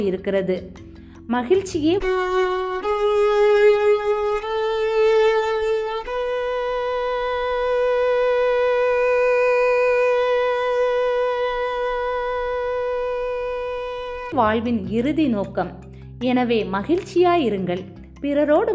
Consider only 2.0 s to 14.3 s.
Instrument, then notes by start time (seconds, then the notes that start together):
violin
2.02 F#4
2.82 G#4
4.42 A4
6.06 B4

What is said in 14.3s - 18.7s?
வாழ்வின் இறுதி நோக்கம். எனவே மகிழ்ச்சியாயிருங்கள். பிறரோடு